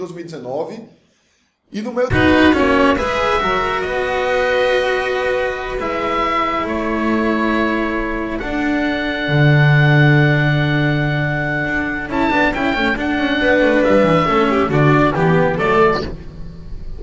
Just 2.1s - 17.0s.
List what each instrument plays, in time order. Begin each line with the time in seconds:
2.11 double bass B3, cello D#4, violin F#4, oboe B4
2.53 double bass A#3, cello C#4, oboe C#5
2.96 double bass G#3, cello G#4, violin B4, oboe E5
3.39 double bass F#3, cello F#4, violin A#4
3.81 double bass B3, violin B4, oboe D#5
5.79 double bass G#3, cello E4, oboe E5
6.64 double bass A3, violin A4, oboe C#5
8.39 double bass D4, cello D4, oboe F#5
9.28 double bass D3
11.64 double bass D4
12.07 double bass C#4, cello E4, oboe A5
12.30 double bass B3, cello D4
12.54 double bass C#4, cello E4, oboe G5
12.73 double bass A3, cello C#4
12.96 double bass D4, cello D4, oboe F#5
13.18 double bass C#4
13.41 double bass B3, violin B4
13.61 double bass A3
13.83 double bass G3, oboe E5
14.02 double bass E3
14.26 double bass A3, cello C#4, violin A4
14.50 violin G4
14.69 double bass D3, cello D4, violin F#4, oboe D5
15.14 double bass E3, cello B3, oboe G4, violin G4
15.56 double bass F#3, cello A3, violin A4, oboe D5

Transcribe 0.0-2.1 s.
2019. E no meio